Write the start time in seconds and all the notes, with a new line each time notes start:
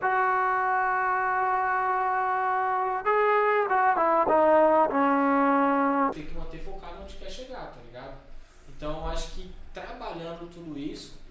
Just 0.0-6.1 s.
0.02 F#4
3.05 G#4
3.69 F#4
3.96 E4
4.28 D#4
4.90 C#4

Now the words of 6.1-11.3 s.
tem que manter focado onde quer chegar, tá ligado? Então, acho que trabalhando tudo isso,